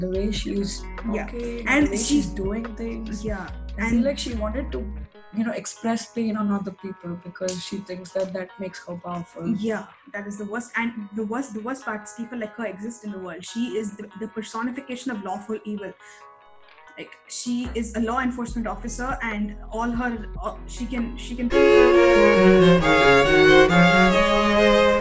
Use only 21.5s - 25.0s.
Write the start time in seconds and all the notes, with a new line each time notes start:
21.51 C#4 F4 G#4 C#5
21.74 B3
21.94 A#3 A#4
22.14 G#3
22.34 F#3 F#4
22.58 F3 C5
22.79 D#3 G#4 C#5 F5
23.03 C#3
23.24 D#3 F#4 F#5
23.47 C5
23.69 F3 G#4 C#5 F5
23.91 F#3
24.10 G#3 D#5
24.57 C5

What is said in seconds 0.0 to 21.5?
The way she's Yeah. talking, And the way she- she's doing things. Yeah, I feel like she wanted to, you know, express pain on other people because she thinks that that makes her powerful. Yeah, that is the worst. And the worst, the worst part is people like her exist in the world. She is the, the personification of lawful evil. Like she is a law enforcement officer, and all her uh, she can she can